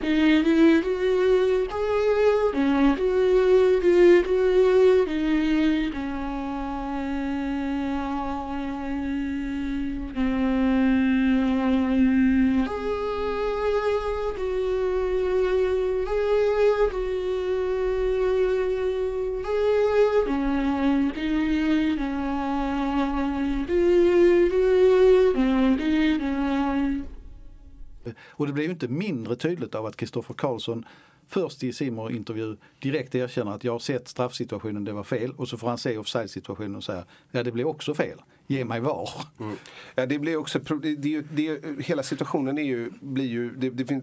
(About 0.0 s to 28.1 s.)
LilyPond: \new Staff \with { instrumentName = "viola" } { \time 4/4 \tempo 4 = 71 dis'8 e'8 fis'4 gis'4 cis'8 fis'8~ | fis'8 f'8 fis'4 dis'4 cis'4~ | cis'1 | c'2. gis'4~ |
gis'4 fis'2 gis'4 | fis'2. gis'4 | cis'4 dis'4 cis'2 | f'4 fis'4 c'8 dis'8 cis'4 | }